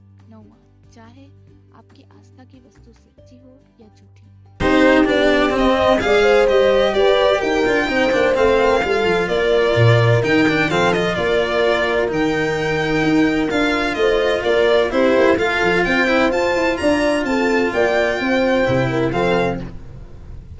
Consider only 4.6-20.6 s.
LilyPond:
<<
  \new Staff \with { instrumentName = "violin" } { \time 4/4 \tempo 4 = 128 c''4 d''4 dis''4 f''4 | dis''4 d''4 g''2 | f''2 d''2 | g''4 f''8 dis''8 d''2 |
g''2. f''4 | dis''4 d''4 c''4 f''4 | g''4 a''4 ais''4 a''4 | g''2. f''4 | }
  \new Staff \with { instrumentName = "horn" } { \time 4/4 g'2~ g'8 dis''8 d''8 c''8~ | c''4 b'4 ais'4 c''4~ | c''8 ais'8 a'4 ais'2~ | ais'4 a'4 ais'2~ |
ais'1 | c''4 ais'4 g'4 a'4 | c''2 d''4 a'4 | d''4 c''4. ais'8 a'4 | }
  \new Staff \with { instrumentName = "cello" } { \time 4/4 dis'4 d'4 c'4 gis'4 | g'2~ g'8 f'8 dis'8 d'8 | c'4 f'2. | dis'8 d'8 c'8 f'2~ f'8 |
dis'2. f'4~ | f'2 e'4 f'4~ | f'8 e'8 f'2.~ | f'2 e'4 c'4 | }
  \new Staff \with { instrumentName = "tuba" } { \time 4/4 c'4 b4 c'4 gis4 | g4 g'4 dis'8 d'8 c'8 ais8 | a4 g8 f8 ais4 ais,4 | dis4 f4 ais2 |
dis2 dis'4 d'4 | a4 ais4 c'8 ais8 a8 f8 | c'4 f'8 e'8 d'4 c'4 | ais4 c'4 c4 f4 | }
>>